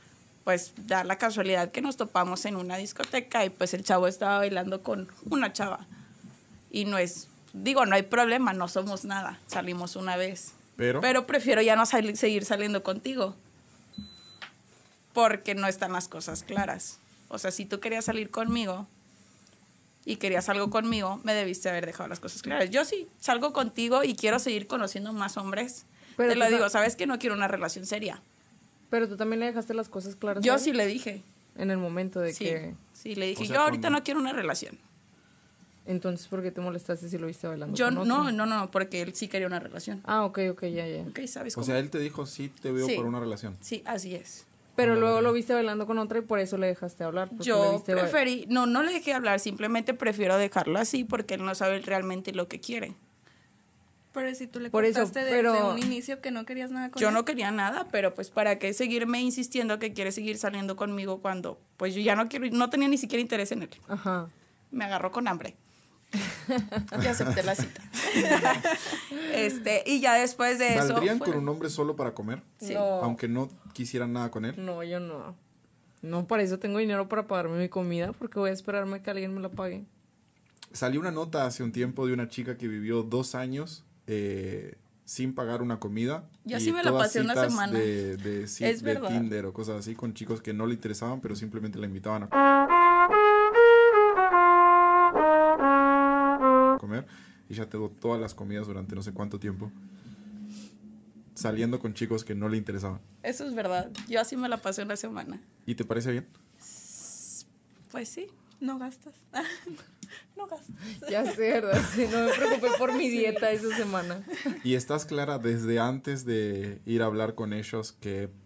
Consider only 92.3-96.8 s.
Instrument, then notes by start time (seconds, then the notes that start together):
trombone
92.33 C#4
92.69 F4
93.11 G#4
93.54 A#4
93.92 G#4
94.16 F#4
94.31 F4
95.17 D#4
95.59 C#4
96.39 C4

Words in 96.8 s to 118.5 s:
comer. Y ya tengo todas las comidas durante no sé cuánto tiempo. Saliendo con chicos que no le interesaban. Eso es verdad. Yo así me la pasé una semana. ¿Y te parece bien? Pues sí, no gastas. no gastas. Ya sé, ¿verdad? Sí, no me preocupé por mi dieta esa semana. Y estás clara desde antes de ir a hablar con ellos que